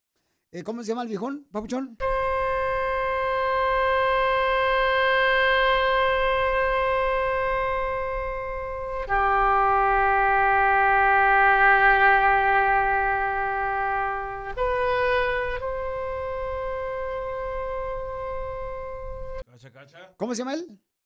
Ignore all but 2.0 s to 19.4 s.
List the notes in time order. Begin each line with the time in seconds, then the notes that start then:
2.00 C5
9.07 G4
14.57 B4
15.60 C5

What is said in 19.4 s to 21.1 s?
Cacha, cacha. ¿Cómo se llama él?